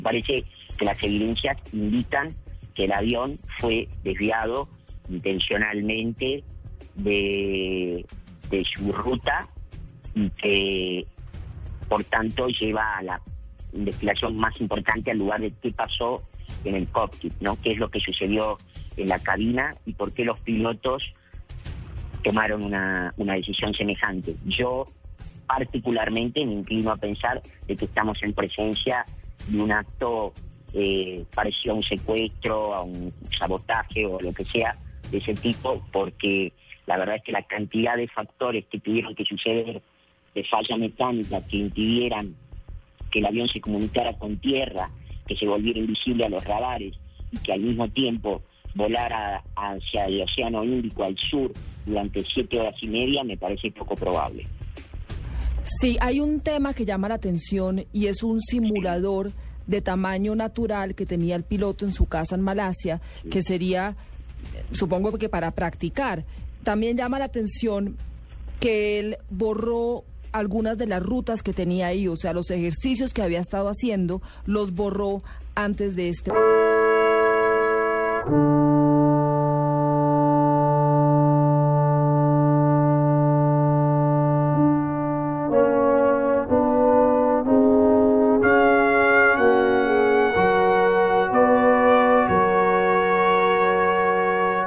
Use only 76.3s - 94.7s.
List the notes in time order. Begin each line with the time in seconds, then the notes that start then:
76.30 A3 E4 A4 C#5
78.26 D3 D4 F#5
84.53 D4
85.48 A#3 C#4 C#5
86.48 B3 D4 B4
87.44 C4 D#4 G#4
88.40 C#4 F5
89.37 A#3 F#4 F#5
89.85 G#4
90.31 F#3 F#4 A#4
91.29 B3 B4 D5
92.27 F#3 A#4 C#5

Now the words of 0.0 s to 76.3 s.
parece que las evidencias indican que el avión fue desviado intencionalmente de, de su ruta y que por tanto lleva a la investigación más importante al lugar de qué pasó en el cockpit, ¿no? ¿Qué es lo que sucedió en la cabina y por qué los pilotos tomaron una, una decisión semejante? Yo particularmente me inclino a pensar de que estamos en presencia de un acto eh, parecido a un secuestro, a un sabotaje o lo que sea de ese tipo, porque la verdad es que la cantidad de factores que tuvieron que suceder de falla mecánica que impidieran que el avión se comunicara con tierra, que se volviera invisible a los radares y que al mismo tiempo volara hacia el Océano Índico al sur durante siete horas y media me parece poco probable. Sí, hay un tema que llama la atención y es un simulador de tamaño natural que tenía el piloto en su casa en Malasia, que sería, supongo que para practicar. También llama la atención que él borró algunas de las rutas que tenía ahí, o sea, los ejercicios que había estado haciendo, los borró antes de este